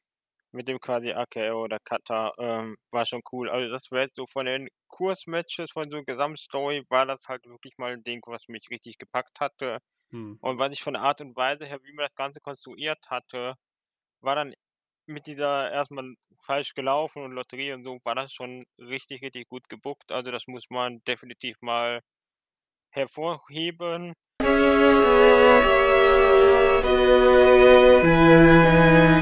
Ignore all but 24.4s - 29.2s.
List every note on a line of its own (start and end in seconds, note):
24.40 25.03 C#4
24.40 25.60 G#4
24.40 26.82 C#5
24.40 26.83 E5
25.03 25.63 B3
25.62 26.82 A#3
25.62 26.82 G4
26.82 28.02 B3
26.82 28.02 F#4
26.82 29.21 B4
26.82 28.03 D#5
28.02 29.21 E3
28.02 28.62 E4
28.02 29.21 G#5
28.63 29.21 D#4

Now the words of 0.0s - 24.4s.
mit dem quasi AKO oder Kata, ähm, war schon cool. Also das wäre so von den Kursmatches, von so Gesamtstory, war das halt wirklich mal ein Ding, was mich richtig gepackt hatte. Hm. Und was ich von der Art und Weise her, wie man das Ganze konstruiert hatte, war dann mit dieser erstmal falsch gelaufen und Lotterie und so, war das schon richtig, richtig gut gebuckt. Also das muss man definitiv mal hervorheben.